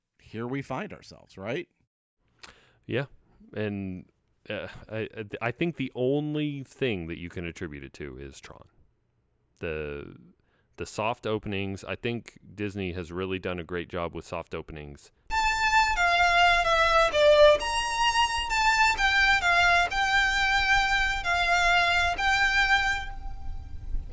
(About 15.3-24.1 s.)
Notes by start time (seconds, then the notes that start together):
15.30 A5
15.95 F5
16.64 E5
17.12 D5
17.60 A#5
18.49 A5
18.97 G5
19.41 F5
19.90 G5
21.23 F5
22.17 G5